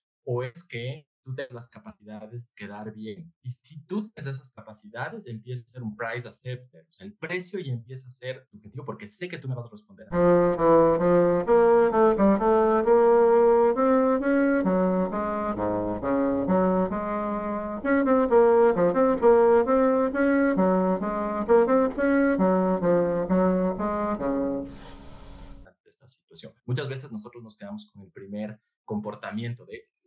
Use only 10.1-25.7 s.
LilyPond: \new Staff \with { instrumentName = "bassoon" } { \time 4/4 \tempo 4 = 132 f4 e4 f4 ais4 | a8 g8 a4 ais2 | c'4 cis'4 fis4 gis4 | gis,4 cis4 fis4 gis4~ |
gis4 cis'8 c'8 ais4 f8 c'8 | ais4 c'4 cis'4 fis4 | gis4 ais8 c'8 cis'4 fis4 | f4 fis4 gis4 cis4 | }